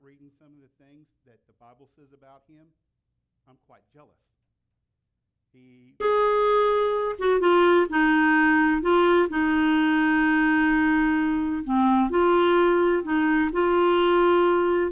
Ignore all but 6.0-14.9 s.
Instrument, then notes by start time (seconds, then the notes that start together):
clarinet
6.00 G#4
7.18 F#4
7.40 F4
7.89 D#4
8.81 F4
9.29 D#4
11.64 C4
12.10 F4
13.03 D#4
13.52 F4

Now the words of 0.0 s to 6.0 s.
reading some of the things that the Bible says about him. I'm quite jealous. He